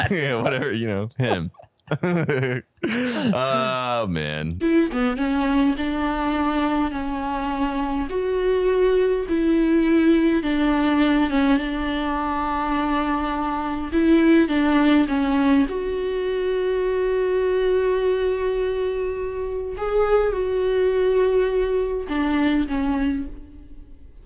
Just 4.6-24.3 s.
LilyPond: \new Staff \with { instrumentName = "viola" } { \time 4/4 \tempo 4 = 103 e'8 b8 cis'4 d'2 | cis'2 fis'2 | e'2 d'4. cis'8 | d'1 |
e'4 d'4 cis'4 fis'4~ | fis'1~ | fis'2 gis'4 fis'4~ | fis'2 d'4 cis'4 | }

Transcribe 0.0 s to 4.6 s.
yeah, whatever. You know him. oh man.